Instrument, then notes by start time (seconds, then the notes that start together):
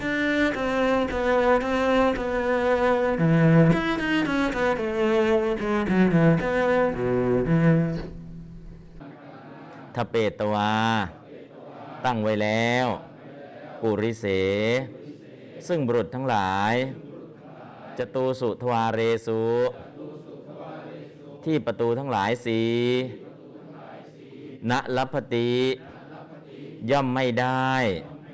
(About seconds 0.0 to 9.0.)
cello
0.00 D4
0.54 C4
1.11 B3
1.61 C4
2.16 B3
3.18 E3
3.73 E4
3.99 D#4
4.26 C#4
4.53 B3
4.76 A3
5.59 G#3
5.88 F#3
6.11 E3
6.40 B3
6.94 B2
7.44 E3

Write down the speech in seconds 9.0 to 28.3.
ทเปตวาตั้งไว้แล้วปุริเสซึ่งบุรุษทั้งหลายจตูสุทวาเรสุที่ประตูทั้งหลายสีณลัพติย่อมไม่ได้